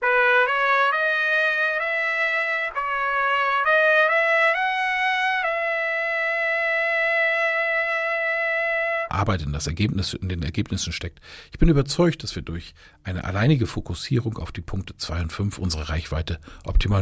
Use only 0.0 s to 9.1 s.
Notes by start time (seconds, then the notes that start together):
0.02 B4
0.46 C#5
0.92 D#5
1.79 E5
2.75 C#5
3.64 D#5
4.09 E5
4.54 F#5
5.43 E5